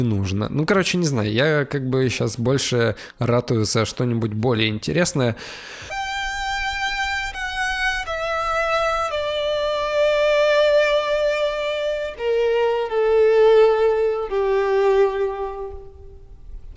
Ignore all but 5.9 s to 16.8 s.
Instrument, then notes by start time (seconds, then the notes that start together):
violin
5.90 G5
7.33 F#5
8.06 E5
9.10 D5
12.17 A#4
12.89 A4
14.28 G4